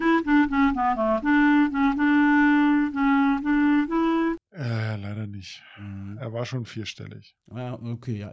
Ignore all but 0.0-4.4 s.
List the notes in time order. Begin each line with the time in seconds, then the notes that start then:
0.00 E4
0.24 D4
0.48 C#4
0.74 B3
0.95 A3
1.22 D4
1.70 C#4
1.95 D4
2.91 C#4
3.41 D4
3.87 E4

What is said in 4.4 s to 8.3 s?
Äh, leider nicht. Mhm. Er war schon vierstellig. Ja, okay, ja.